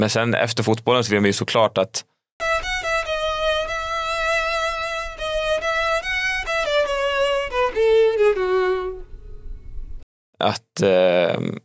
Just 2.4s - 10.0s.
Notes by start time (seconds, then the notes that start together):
2.40 E5
2.62 F#5
2.83 E5
3.05 D#5
3.67 E5
5.18 D#5
5.61 E5
6.02 F#5
6.46 E5
6.65 D5
6.86 C#5
7.50 B4
7.75 A4
8.17 G#4
8.36 F#4